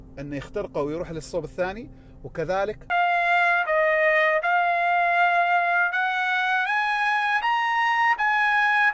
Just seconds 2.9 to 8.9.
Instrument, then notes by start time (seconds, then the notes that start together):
trumpet
2.90 F5
3.66 D#5
4.42 F5
5.92 F#5
6.66 G#5
7.41 A#5
8.17 G#5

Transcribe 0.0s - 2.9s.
أنه يخترقه ويروح للصوب الثاني وكذلك